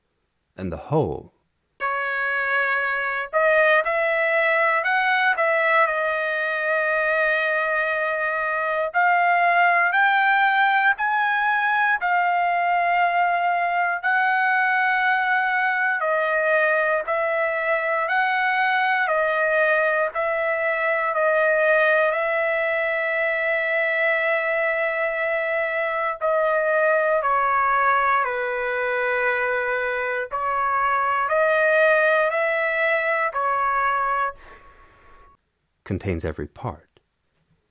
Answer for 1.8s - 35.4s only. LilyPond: \new Staff \with { instrumentName = "trumpet" } { \time 4/4 \tempo 4 = 59 cis''4. dis''8 e''4 fis''8 e''8 | dis''2. f''4 | g''4 gis''4 f''2 | fis''2 dis''4 e''4 |
fis''4 dis''4 e''4 dis''4 | e''1 | dis''4 cis''4 b'2 | cis''4 dis''4 e''4 cis''4 | }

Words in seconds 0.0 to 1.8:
and the whole